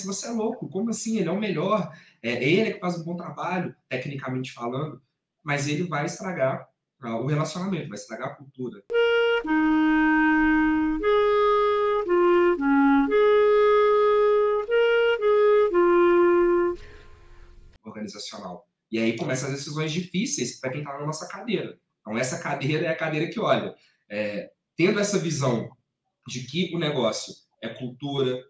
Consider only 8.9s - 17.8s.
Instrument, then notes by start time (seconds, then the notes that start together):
clarinet
8.90 A#4
9.44 D#4
11.00 G#4
12.05 F4
12.56 C#4
13.08 G#4
14.67 A#4
15.18 G#4
15.70 F4